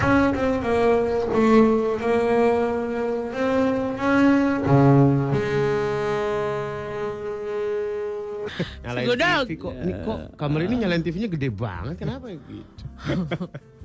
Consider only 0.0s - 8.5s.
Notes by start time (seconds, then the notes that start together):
0.00 C#4
0.34 C4
0.62 A#3
1.33 A3
2.00 A#3
3.32 C4
3.97 C#4
4.66 C#3
5.32 G#3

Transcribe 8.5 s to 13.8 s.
Nyalain Segodak. TV kok. Ini kok kamar ini nyalain TV-nya gede banget. Kenapa ya gitu?